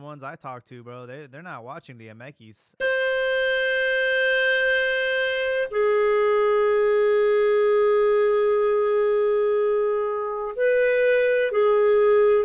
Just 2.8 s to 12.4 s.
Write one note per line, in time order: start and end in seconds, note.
2.80 5.68 C5
5.70 10.54 G#4
10.55 11.51 B4
11.51 12.45 G#4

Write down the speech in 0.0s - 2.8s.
ones I talk to, bro. They they're not watching the Amekis,